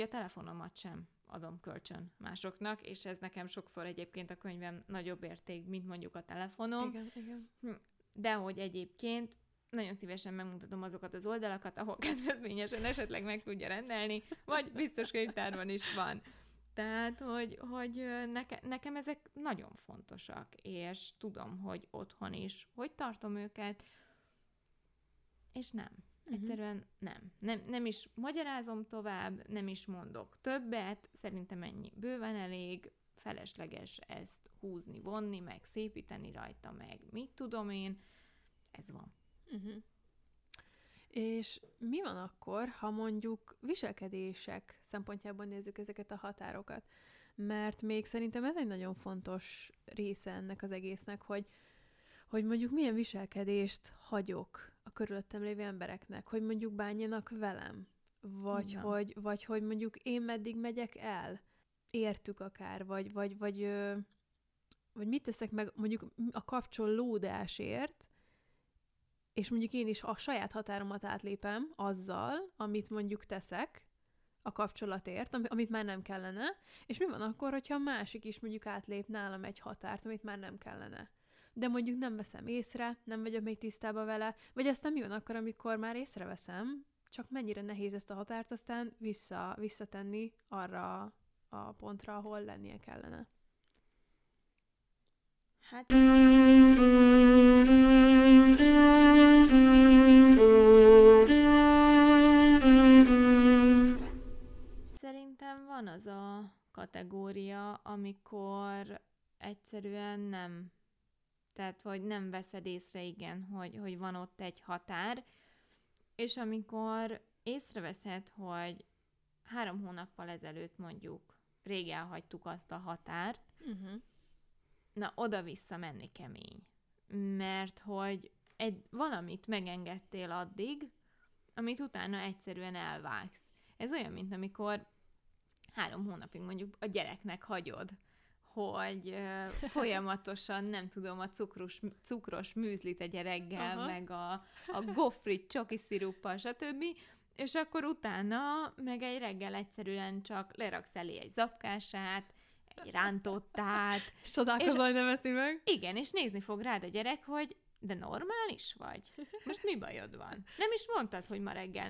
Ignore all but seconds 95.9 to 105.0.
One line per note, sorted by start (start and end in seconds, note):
95.90 96.77 C4
96.77 97.65 B3
97.65 98.55 C4
98.58 99.48 D4
99.49 100.37 C4
100.37 101.26 A3
101.28 102.61 D4
102.61 103.06 C4
103.06 103.95 B3